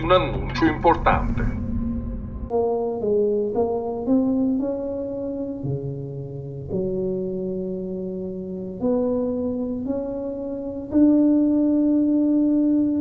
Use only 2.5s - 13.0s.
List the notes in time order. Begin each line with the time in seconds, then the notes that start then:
2.50 A#3
3.00 G#3
3.54 A#3
4.06 C4
4.59 C#4
5.63 C#3
6.71 F#3
8.80 B3
9.85 C#4
10.91 D4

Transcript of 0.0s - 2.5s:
un annuncio importante.